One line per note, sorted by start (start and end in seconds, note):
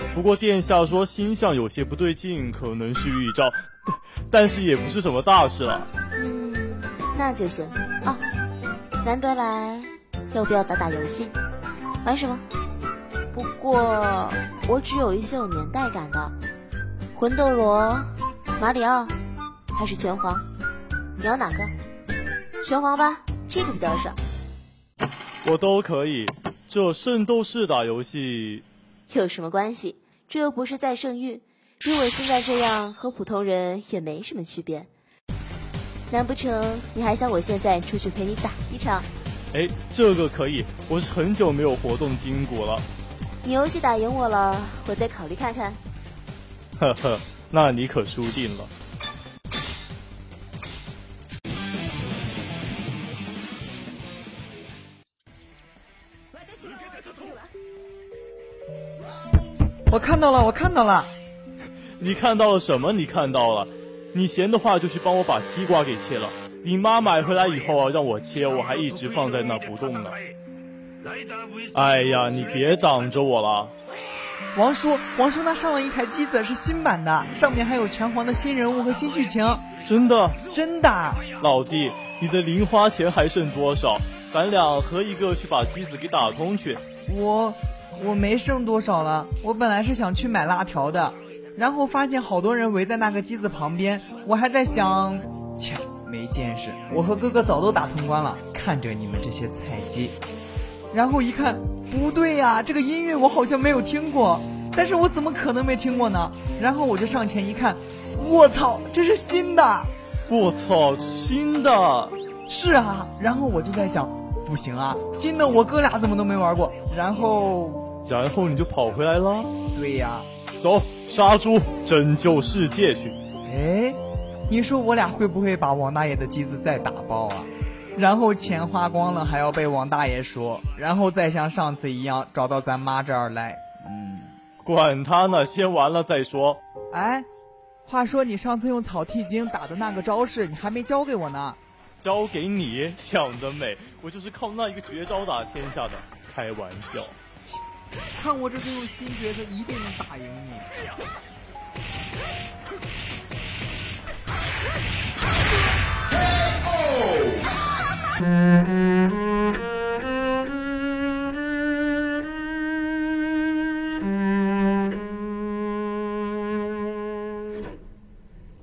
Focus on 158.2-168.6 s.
158.20 158.65 F3
158.66 159.10 F#3
159.10 159.54 G#3
159.56 160.00 A#3
160.02 160.46 C4
160.47 161.33 C#4
161.33 162.23 D4
162.23 164.01 D#4
164.01 164.90 G3
164.94 167.62 G#3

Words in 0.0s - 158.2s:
不过殿下说星象有些不对劲，可能是预兆，但是也不是什么大事了。嗯，那就行哦。难得来，要不要打打游戏？玩什么？不过我只有一些有年代感的，魂斗罗、马里奥，还是拳皇？你要哪个？拳皇吧，这个比较少。我都可以。这圣斗士打游戏有什么关系？这又不是在圣域，以我现在这样和普通人也没什么区别。难不成你还想我现在出去陪你打一场？哎，这个可以，我是很久没有活动筋骨了。你游戏打赢我了，我再考虑看看。呵呵，那你可输定了。我看到了，我看到了。你看到了什么？你看到了？你闲的话就去帮我把西瓜给切了。你妈买回来以后啊，让我切，我还一直放在那不动呢。哎呀，你别挡着我了。王叔，王叔，那上了一台机子，是新版的，上面还有拳皇的新人物和新剧情。真的？真的。老弟，你的零花钱还剩多少？咱俩合一个去把机子给打通去。我。我没剩多少了，我本来是想去买辣条的，然后发现好多人围在那个机子旁边，我还在想，切，没见识，我和哥哥早都打通关了，看着你们这些菜鸡，然后一看，不对呀，这个音乐我好像没有听过，但是我怎么可能没听过呢？然后我就上前一看，我操，这是新的，我操，新的，是啊，然后我就在想，不行啊，新的我哥俩怎么都没玩过，然后。然后你就跑回来了。对呀，走，杀猪拯救世界去。哎，你说我俩会不会把王大爷的机子再打爆啊？然后钱花光了还要被王大爷说，然后再像上次一样找到咱妈这儿来。嗯，管他呢，先完了再说。哎，话说你上次用草剃精打的那个招式，你还没教给我呢。教给你？想得美！我就是靠那一个绝招打天下的，开玩笑。看我这次用新角色，一定能打赢你！